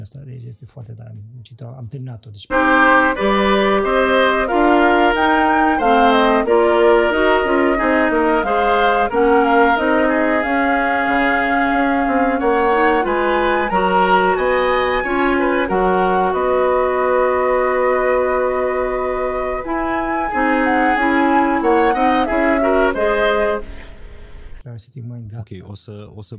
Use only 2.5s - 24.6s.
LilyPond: <<
  \new Staff \with { instrumentName = "flute" } { \time 4/4 \tempo 4 = 91 c''4 d''4 dis''4 f''4 | g''4 f''8 dis''8 d''4 dis''4~ | dis''4 f''4 fis''8 f''8 dis''4 | f''2. fis''4 |
gis''4 ais''4 gis''2 | fis''4 dis''2.~ | dis''2 gis''4. fis''8 | gis''4 fis''4 e''4 dis''4 | }
  \new Staff \with { instrumentName = "oboe" } { \time 4/4 g'4 b'4 c''4 ais'4~ | ais'4 c''4 ais'2 | gis'8 ais'8 c''4 ais'4. gis'8~ | gis'2. cis''4 |
b'4 ais'4 dis''4 cis''8 b'8 | ais'4 b'2.~ | b'2. gis'4~ | gis'4 cis''8 dis''8 gis'8 ais'8 c''4 | }
  \new Staff \with { instrumentName = "clarinet" } { \time 4/4 dis'4 g'2 f'4 | dis'4 c'4 f'4 fis'8 f'8 | dis'4 gis'4 cis'4 dis'4 | cis'2.~ cis'8 dis'8 |
f'4 fis'2 f'4 | fis'1~ | fis'2 e'4 dis'4 | e'4. dis'8 e'8 fis'8 gis'4 | }
  \new Staff \with { instrumentName = "bassoon" } { \time 4/4 c'4 g4 c'4 d'4 | dis'4 a4 ais4 dis'8 cis'8 | c'8 ais8 gis4 ais4 c'4 | cis'4 cis4 cis'8 c'8 ais4 |
gis4 fis4 b4 cis'4 | fis4 b2.~ | b2 e'4 c'4 | cis'4 ais8 c'8 cis'4 gis4 | }
>>